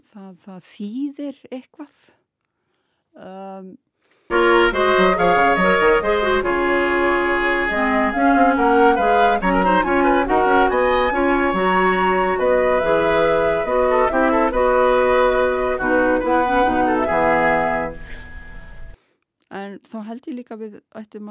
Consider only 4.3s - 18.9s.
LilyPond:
<<
  \new Staff \with { instrumentName = "flute" } { \time 4/4 \tempo 4 = 141 cis''4 dis''4 f''4 dis''4~ | dis''4 cis''2. | dis''4 f''4 fis''4 f''4 | ais''4 gis''4 fis''4 gis''4~ |
gis''4 ais''2 dis''4 | e''2 dis''4 e''4 | dis''2. b'4 | fis''4.~ fis''16 e''2~ e''16 | }
  \new Staff \with { instrumentName = "oboe" } { \time 4/4 ais'4 c''4 cis''2 | c''4 gis'2.~ | gis'2 ais'4 b'4 | cis''16 ais'16 c''8 cis''8 b'8 ais'4 dis''4 |
cis''2. b'4~ | b'2~ b'8 a'8 g'8 a'8 | b'2. fis'4 | b'4. a'8 gis'2 | }
  \new Staff \with { instrumentName = "clarinet" } { \time 4/4 f'4 fis'4 gis'4 ais'4 | gis'8 fis'8 f'2. | c'4 cis'2 gis'4 | cis'8 dis'8 f'4 fis'2 |
f'4 fis'2. | gis'2 fis'4 e'4 | fis'2. dis'4 | e'8 cis'8 dis'4 b2 | }
  \new Staff \with { instrumentName = "bassoon" } { \time 4/4 ais4 gis8 fis8 f8 cis8 fis8 dis8 | gis4 cis2. | gis4 cis'8 c'8 ais4 gis4 | fis4 cis'4 dis'8 cis'8 b4 |
cis'4 fis2 b4 | e2 b4 c'4 | b2. b,4 | b4 b,4 e2 | }
>>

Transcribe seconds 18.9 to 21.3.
en þá held ég líka við ættum